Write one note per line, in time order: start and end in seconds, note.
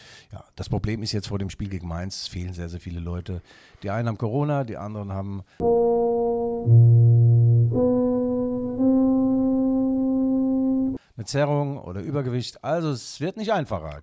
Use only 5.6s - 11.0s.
5.60 6.65 A#3
6.65 7.72 A#2
7.74 8.77 B3
8.77 10.91 C4